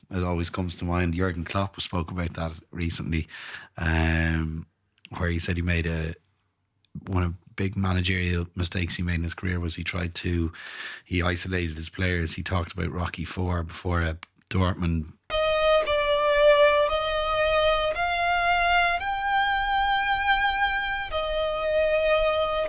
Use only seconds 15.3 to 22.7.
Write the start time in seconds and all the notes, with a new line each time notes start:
15.30 D#5
15.86 D5
16.88 D#5
17.94 F5
18.99 G5
21.10 D#5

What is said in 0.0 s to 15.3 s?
It always comes to mind. Jurgen Klopp spoke about that recently, um, where he said he made a one of big managerial mistakes he made in his career was he tried to he isolated his players. He talked about Rocky Four before a Dortmund